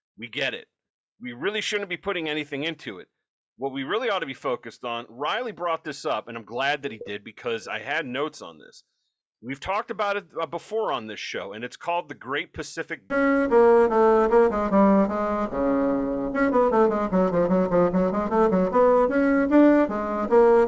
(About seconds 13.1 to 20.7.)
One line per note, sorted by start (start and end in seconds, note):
13.10 13.49 C#4
13.49 13.89 A#3
13.89 14.29 A3
14.30 14.50 A#3
14.50 14.70 G#3
14.70 15.08 G3
15.08 15.48 G#3
15.51 16.31 C#3
16.33 16.51 C#4
16.51 16.70 B3
16.70 16.88 A3
16.88 17.08 G#3
17.11 17.31 F#3
17.31 17.48 F3
17.48 17.68 F#3
17.69 17.89 F3
17.92 18.11 F#3
18.11 18.29 G#3
18.29 18.49 A3
18.50 18.70 F#3
18.71 19.08 B3
19.08 19.48 C#4
19.49 19.88 D4
19.88 20.28 G#3
20.29 20.67 A#3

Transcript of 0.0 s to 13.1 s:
We get it. We really shouldn't be putting anything into it. What we really ought to be focused on, Riley brought this up, and I'm glad that he did because I had notes on this. We've talked about it uh, before on this show, and it's called the Great Pacific